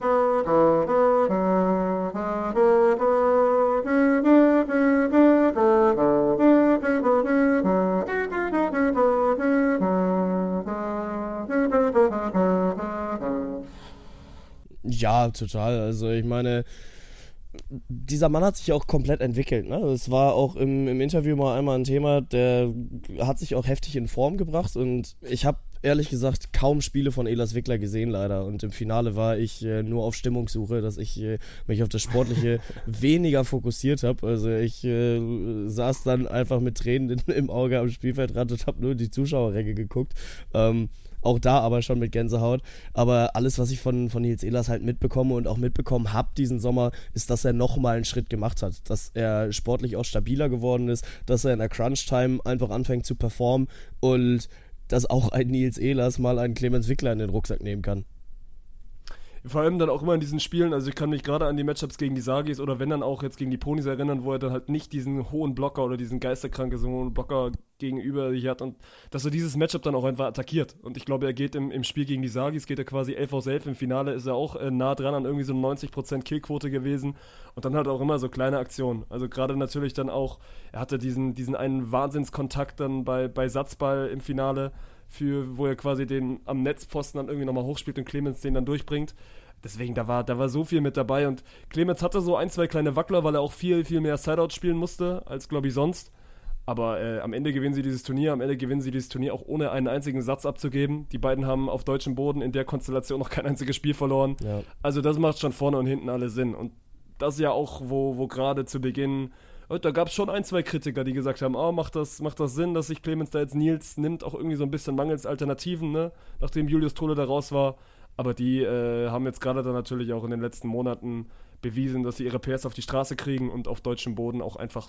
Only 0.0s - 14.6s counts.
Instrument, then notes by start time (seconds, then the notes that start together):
bassoon
0.01 B3
0.45 E3
0.86 B3
1.28 F#3
2.13 G#3
2.54 A#3
2.97 B3
3.84 C#4
4.22 D4
4.67 C#4
5.10 D4
5.54 A3
5.95 D3
6.37 D4
6.81 C#4
7.02 B3
7.23 C#4
7.63 F#3
8.06 F#4
8.30 F4
8.51 D#4
8.71 C#4
8.93 B3
9.37 C#4
9.79 F#3
10.64 G#3
11.47 C#4
11.70 C4
11.93 A#3
12.09 G#3
12.33 F#3
12.76 G#3
13.19 C#3